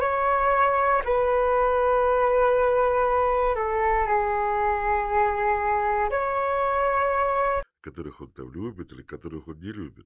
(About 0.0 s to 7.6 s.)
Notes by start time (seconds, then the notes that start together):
0.00 C#5
1.04 B4
3.55 A4
4.06 G#4
6.10 C#5